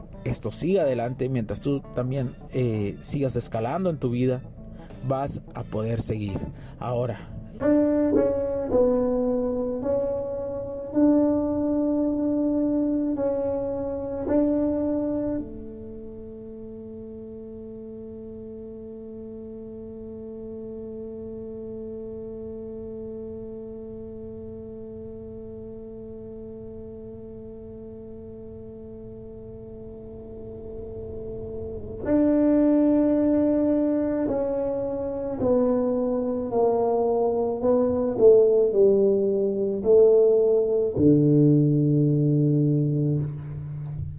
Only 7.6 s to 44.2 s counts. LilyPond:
\new Staff \with { instrumentName = "tuba" } { \time 4/4 \tempo 4 = 54 d'8 cis'8 b4 cis'4 d'4~ | d'4 cis'4 d'4 a4~ | a1~ | a1~ |
a1~ | a2 d'2 | cis'4 b4 ais4 b8 a8 | g4 a4 d2 | }